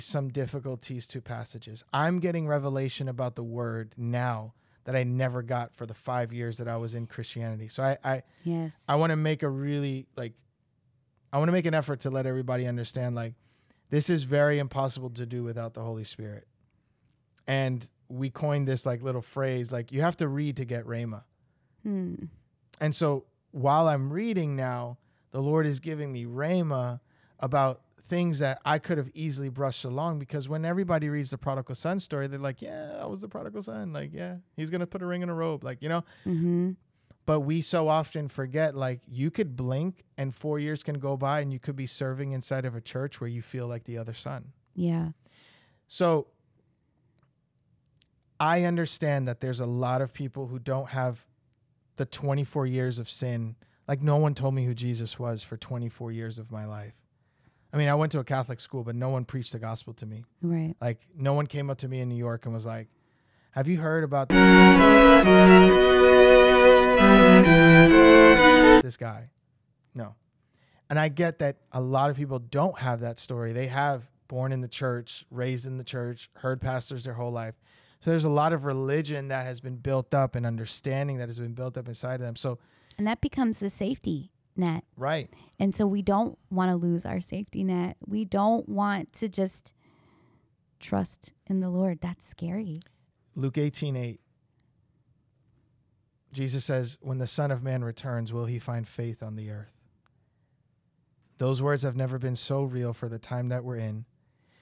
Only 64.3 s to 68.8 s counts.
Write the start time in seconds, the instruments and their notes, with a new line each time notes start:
64.30 cello F#3, viola C#4, violin A#4 F#5
64.75 cello G#3, violin B4 E5
65.02 cello A#3
65.22 cello F#3, viola F#4, violin A#4 D#5
65.48 violin E5
65.59 violin D#5
65.67 cello B3, violin B4
66.96 cello G3, viola B3, violin E5
67.20 cello F#3
67.44 cello E3, viola E4, violin G5
67.88 cello A3, violin C5 F#5
68.36 cello B3, viola D#4, violin B4
68.62 violin A4